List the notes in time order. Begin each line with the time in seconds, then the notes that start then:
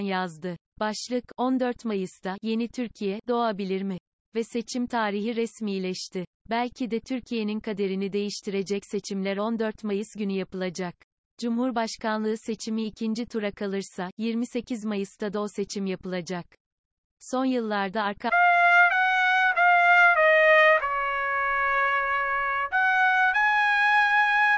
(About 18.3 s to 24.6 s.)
18.30 F5
18.90 F#5
19.55 F5
20.15 D#5
20.81 C#5
22.71 F#5
23.33 G#5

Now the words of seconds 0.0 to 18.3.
yazdı. Başlık, 14 Mayıs'ta, yeni Türkiye, doğabilir mi? Ve seçim tarihi resmileşti. Belki de Türkiye'nin kaderini değiştirecek seçimler 14 Mayıs günü yapılacak. Cumhurbaşkanlığı seçimi ikinci tura kalırsa, 28 Mayıs'ta da o seçim yapılacak. Son yıllarda arka